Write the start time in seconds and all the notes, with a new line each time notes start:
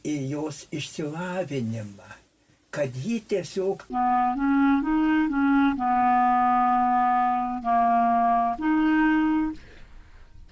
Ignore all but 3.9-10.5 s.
3.90 B3
4.35 C#4
4.82 D#4
5.28 C#4
5.76 B3
7.62 A#3
8.58 D#4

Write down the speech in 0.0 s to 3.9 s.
į jos išsilavinimą, kad ji tiesiog